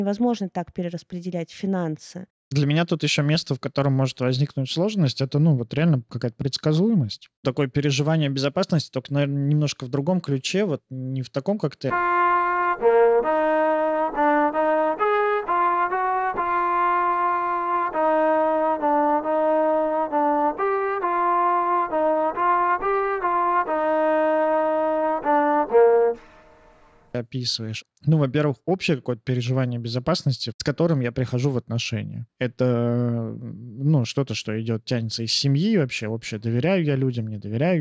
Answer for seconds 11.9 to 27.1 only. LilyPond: \new Staff \with { instrumentName = "trombone" } { \time 4/4 \tempo 4 = 135 f'2 ais4 dis'4~ | dis'4 d'4 dis'4 gis'4 | f'4 fis'4 f'2~ | f'4. dis'2 d'8~ |
d'8 dis'2 d'4 g'8~ | g'8 f'2 dis'4 f'8~ | f'8 g'4 f'4 dis'4.~ | dis'2 d'4 ais4 | }